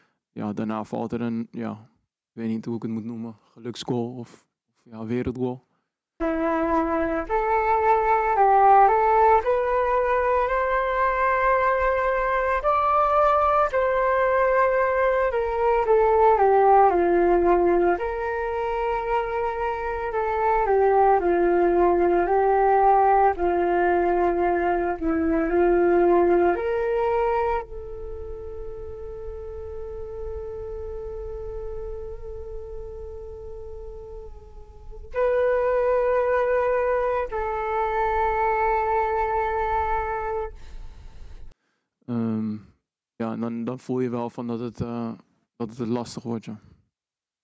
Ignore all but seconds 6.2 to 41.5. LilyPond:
\new Staff \with { instrumentName = "flute" } { \time 4/4 \tempo 4 = 56 e'4 a'4 g'8 a'8 b'4 | c''2 d''4 c''4~ | c''8 ais'8 a'8 g'8 f'4 ais'4~ | ais'4 a'8 g'8 f'4 g'4 |
f'4. e'8 f'4 ais'4 | a'1~ | a'2. b'4~ | b'4 a'2. | }